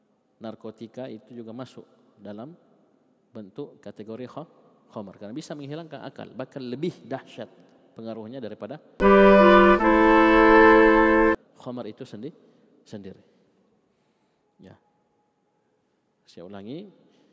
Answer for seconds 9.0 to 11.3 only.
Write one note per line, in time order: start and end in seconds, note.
9.00 9.77 G3
9.00 9.38 G4
9.00 9.78 B4
9.00 9.79 D5
9.38 9.78 F4
9.77 11.35 A3
9.77 11.35 E4
9.77 11.35 A4
9.77 11.35 C5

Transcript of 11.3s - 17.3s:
khamar itu sendiri sendiri. Ya. Saya ulangi